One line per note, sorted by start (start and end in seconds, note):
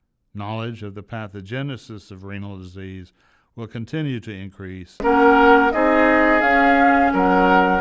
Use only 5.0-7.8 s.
5.00 5.73 A#3
5.00 5.70 C#4
5.00 5.72 A#4
5.00 5.71 F#5
5.71 6.41 C4
5.71 6.41 D#4
5.71 7.12 G#4
5.71 6.41 D#5
6.41 7.80 C#4
6.41 7.11 C#4
6.41 7.11 F5
7.12 7.81 F#3
7.12 7.81 A#4
7.12 7.81 F#5